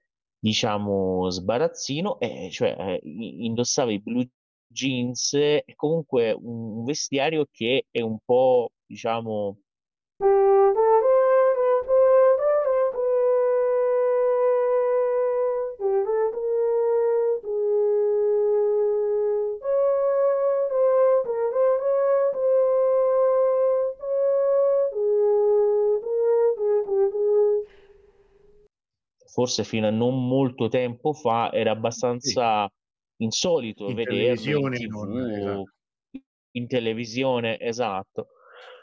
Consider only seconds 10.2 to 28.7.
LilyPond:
\new Staff \with { instrumentName = "horn" } { \time 4/4 \tempo 4 = 110 g'4 a'8 c''4 b'8 c''4 | d''8 c''8 b'2.~ | b'2~ b'16 g'8 a'8 ais'8.~ | ais'4~ ais'16 gis'2~ gis'8.~ |
gis'4~ gis'16 cis''2 c''8.~ | c''16 ais'8 c''8 cis''4 c''4.~ c''16~ | c''4~ c''16 cis''4.~ cis''16 gis'4~ | gis'4 ais'4 gis'8 g'8 gis'4 | }